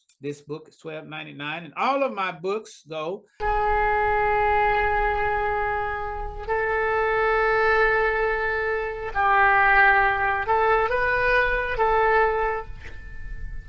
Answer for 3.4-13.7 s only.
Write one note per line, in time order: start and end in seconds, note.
3.40 6.47 G#4
6.47 9.12 A4
9.14 10.46 G4
10.46 10.89 A4
10.89 11.77 B4
11.77 12.65 A4